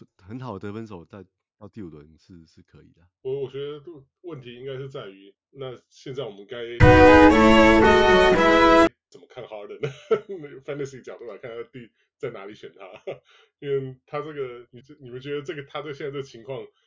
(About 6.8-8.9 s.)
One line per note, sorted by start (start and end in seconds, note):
6.80 7.30 B3
6.80 7.31 D#4
6.80 7.06 F#4
6.80 7.29 B4
7.06 7.32 G#4
7.29 7.81 A3
7.29 7.82 E4
7.29 8.33 A4
7.29 7.81 C#5
7.82 8.09 G#3
7.82 8.33 F#4
7.82 8.35 D#5
8.10 8.35 F#3
8.33 8.86 G#3
8.33 8.87 E4
8.33 8.85 B4
8.33 8.87 E5